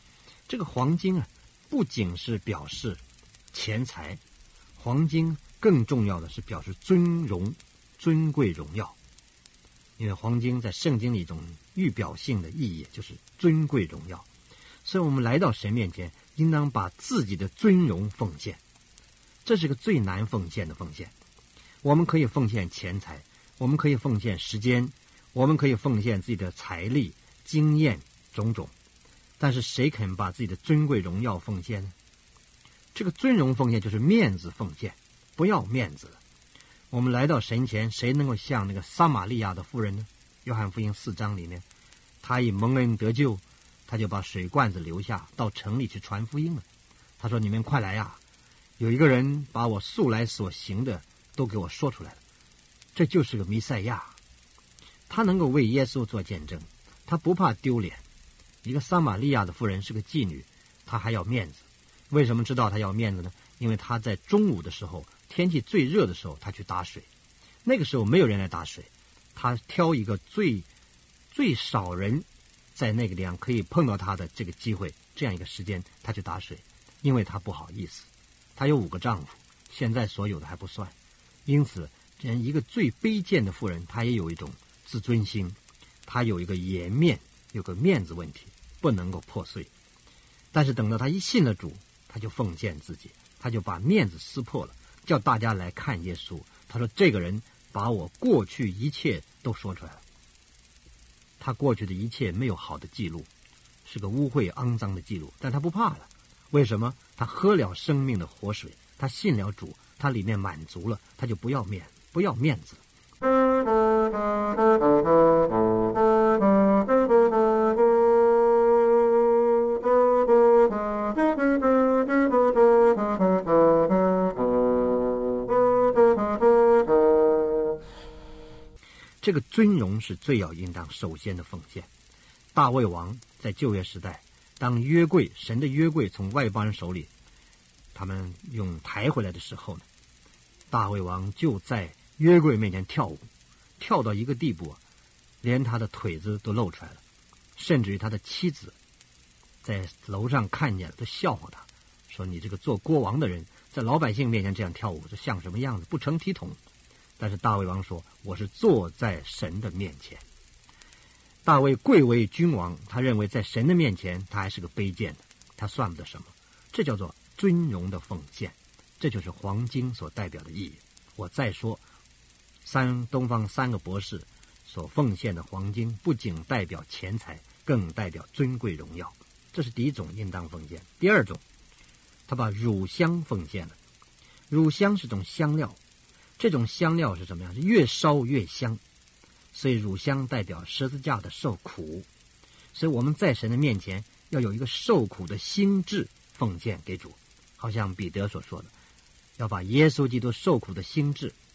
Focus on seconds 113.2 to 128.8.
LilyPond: \new Staff \with { instrumentName = "bassoon" } { \time 4/4 \tempo 4 = 132 c'4 a4 gis4 a8 d8 | e4 a,4 a4 g4 | c'8 ais8 a4 ais2~ | ais2~ ais8 b4 ais8~ |
ais8 gis4 dis'8 cis'8 c'4 cis'8 | b8 ais4 gis8 fis8 e4 fis8~ | fis8 b,2~ b,8 b4 | ais8 gis8 ais4 dis2 | }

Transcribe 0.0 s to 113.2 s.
这个黄金啊，不仅是表示钱财，黄金更重要的是表示尊荣、尊贵、荣耀。因为黄金在圣经里一种预表性的意义，就是尊贵荣耀。所以我们来到神面前，应当把自己的尊荣奉献。这是个最难奉献的奉献。我们可以奉献钱财，我们可以奉献时间，我们可以奉献自己的财力、经验种种。但是谁肯把自己的尊贵荣耀奉献呢？这个尊荣奉献就是面子奉献，不要面子了。我们来到神前，谁能够像那个撒玛利亚的妇人呢？约翰福音四章里面，他以蒙恩得救，他就把水罐子留下，到城里去传福音了。他说：“你们快来呀！有一个人把我素来所行的都给我说出来了。这就是个弥赛亚，他能够为耶稣做见证，他不怕丢脸。一个撒玛利亚的妇人是个妓女，她还要面子。为什么知道她要面子呢？因为她在中午的时候，天气最热的时候，她去打水。那个时候没有人来打水，她挑一个最最少人在那个地方可以碰到她的这个机会，这样一个时间，她去打水，因为她不好意思。她有五个丈夫，现在所有的还不算，因此，这样一个最卑贱的妇人，她也有一种自尊心，她有一个颜面，有个面子问题。不能够破碎，但是等到他一信了主，他就奉献自己，他就把面子撕破了，叫大家来看耶稣。他说：“这个人把我过去一切都说出来了，他过去的一切没有好的记录，是个污秽肮脏的记录，但他不怕了。为什么？他喝了生命的活水，他信了主，他里面满足了，他就不要面，不要面子。